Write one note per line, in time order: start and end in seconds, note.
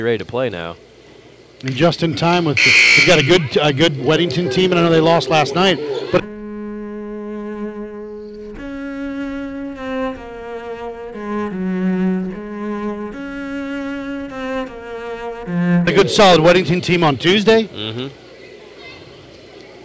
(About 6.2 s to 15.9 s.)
6.20 8.55 G#3
8.58 9.76 C#4
9.76 10.15 C4
10.15 11.13 A#3
11.13 11.51 G#3
11.51 12.30 F#3
12.34 13.13 G#3
13.13 14.30 C#4
14.30 14.67 C4
14.67 15.46 A#3
15.46 15.85 F3